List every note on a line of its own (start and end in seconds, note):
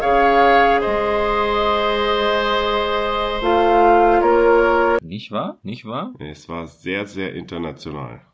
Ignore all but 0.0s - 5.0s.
0.00 0.83 C#3
0.00 3.40 G#4
0.00 0.80 C#5
0.00 0.80 F5
0.80 3.41 G#3
0.80 4.20 C5
0.80 3.41 D#5
3.41 4.21 A3
3.41 4.99 F4
3.41 4.21 F5
4.21 4.99 A#3
4.21 4.99 A#4
4.21 4.99 C#5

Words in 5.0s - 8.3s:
Nicht wahr? Nicht wahr? Es war sehr, sehr international.